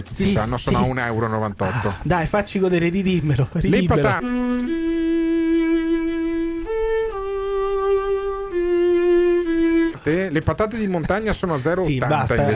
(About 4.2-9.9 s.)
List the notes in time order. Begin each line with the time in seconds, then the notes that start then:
4.20 B3
4.67 E4
6.65 A4
7.11 G4
8.51 F4
9.45 E4